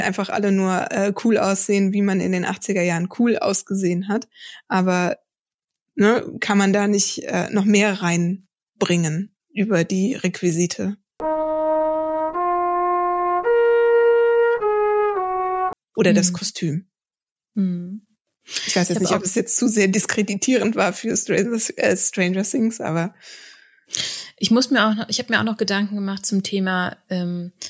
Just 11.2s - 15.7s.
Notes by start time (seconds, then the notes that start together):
11.20 D#4
12.33 F4
13.44 A#4
14.60 G#4
15.15 F#4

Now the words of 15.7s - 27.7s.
oder mhm. das Kostüm. Mhm. Ich weiß jetzt ich nicht, ob es jetzt zu sehr diskreditierend war für Stranger, äh, Stranger Things, aber ich muss mir auch noch, ich habe mir auch noch Gedanken gemacht zum Thema ähm,